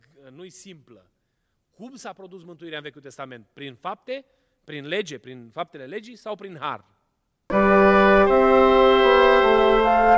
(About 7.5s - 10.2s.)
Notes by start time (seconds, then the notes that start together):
7.50 G3 G4 B4 D5
8.25 C4 C5 E5
9.03 B3
9.42 A3
9.83 A4 F5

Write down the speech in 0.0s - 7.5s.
uh, nu-i simplă. Cum s-a produs mântuirea în Vechiul Testament? Prin fapte, prin lege, prin faptele legii sau prin har?